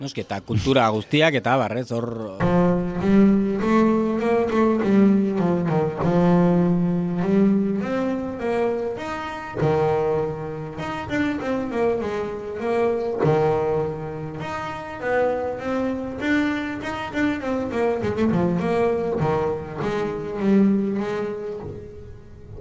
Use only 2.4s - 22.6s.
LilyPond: \new Staff \with { instrumentName = "double bass" } { \time 4/4 \tempo 4 = 100 f4 g4 a4 ais8 a8 | g4 f8 dis8 f2 | g4 c'4 ais4 dis'4 | dis2 dis'8 d'8 c'8 ais8 |
gis4 ais4 dis2 | dis'4 b4 c'4 d'4 | dis'8 d'8 c'8 ais8 gis16 a16 f8 ais4 | dis4 gis4 g4 gis4 | }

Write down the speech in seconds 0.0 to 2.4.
Noski, eta kultura guztiak eta barrez hor